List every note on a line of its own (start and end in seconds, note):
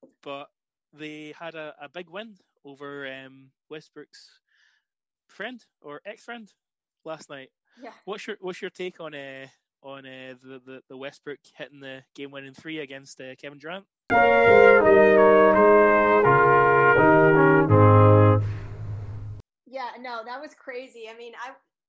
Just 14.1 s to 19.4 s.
14.10 14.46 A#3
14.10 14.80 A#4
14.10 14.47 C#5
14.10 14.81 F5
14.46 14.82 G#3
14.46 14.82 C5
14.80 15.55 G3
14.80 16.23 D#4
14.80 15.54 A#4
14.80 15.17 D#5
15.17 15.53 C#5
15.54 16.25 G#3
15.54 16.96 G#4
15.54 16.23 C5
16.23 16.96 C#3
16.23 16.96 F4
16.23 17.66 A#4
16.97 17.68 D#3
16.97 17.33 D#4
16.97 17.67 G4
17.35 17.68 C#4
17.67 18.39 G#2
17.67 18.40 C4
17.67 18.38 D#4
17.67 18.40 G#4